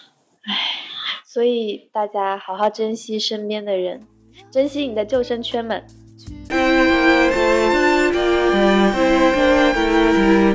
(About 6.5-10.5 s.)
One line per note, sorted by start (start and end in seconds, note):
6.50 6.89 C4
6.50 7.32 E4
6.50 8.12 C5
6.50 7.30 G5
6.89 7.29 A#3
7.30 7.72 A3
7.30 8.95 F4
7.30 8.11 A5
7.72 8.12 D4
8.13 8.52 A#3
8.13 8.93 D5
8.13 10.54 G5
8.52 8.92 G3
8.93 9.33 C4
8.93 9.34 E4
8.93 9.73 C5
9.34 9.74 A#3
9.34 9.74 D4
9.73 10.15 A3
9.73 10.54 E4
9.73 10.54 A#4
10.16 10.54 G3